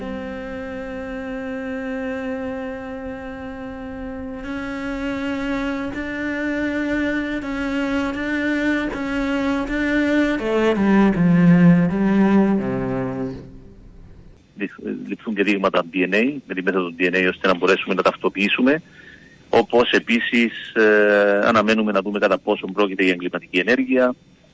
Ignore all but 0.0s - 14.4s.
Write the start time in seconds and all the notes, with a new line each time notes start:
0.00 C4
4.43 C#4
5.94 D4
7.42 C#4
8.14 D4
8.93 C#4
9.67 D4
10.39 A3
10.75 G3
11.15 F3
11.89 G3
12.59 C3